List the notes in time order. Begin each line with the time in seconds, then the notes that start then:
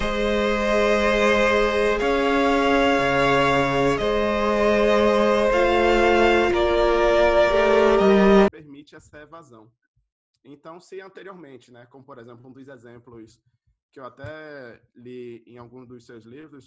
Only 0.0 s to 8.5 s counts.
0.00 G#3 G#4 C5 D#5
1.99 C#4 C#5 F5
2.98 C#3
3.97 G#3 C5 D#5
5.50 A3 F4 F5
6.51 A#3 A#4 D5
7.49 A3 G4
7.97 G3 D#5